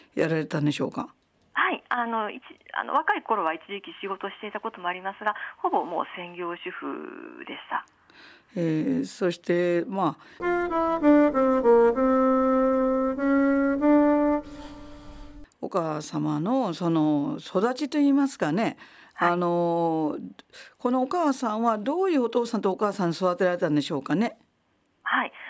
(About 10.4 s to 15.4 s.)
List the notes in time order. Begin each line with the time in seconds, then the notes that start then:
10.40 F4
10.69 E4
11.00 D4
11.33 C4
11.62 A#3
11.93 C4
13.16 C#4
13.79 D4